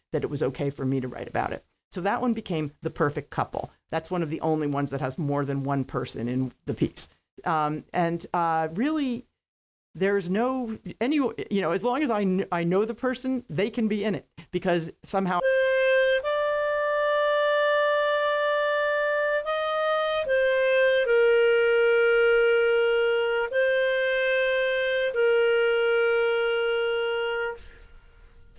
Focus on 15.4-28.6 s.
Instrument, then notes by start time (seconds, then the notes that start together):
clarinet
15.40 C5
16.23 D5
19.44 D#5
20.25 C5
21.06 A#4
23.50 C5
25.13 A#4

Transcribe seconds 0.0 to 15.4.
that it was okay for me to write about it. So that one became the perfect couple. That's one of the only ones that has more than one person in the piece. Um, and uh, really, there's no any you know as long as I, kn- I know the person they can be in it because somehow